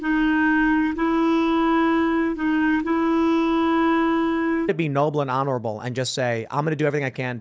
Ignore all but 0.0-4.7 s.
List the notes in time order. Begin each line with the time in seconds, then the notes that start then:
0.00 D#4
0.95 E4
2.35 D#4
2.83 E4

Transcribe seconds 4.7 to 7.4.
to be noble and honorable and just say, I'm going to do everything I can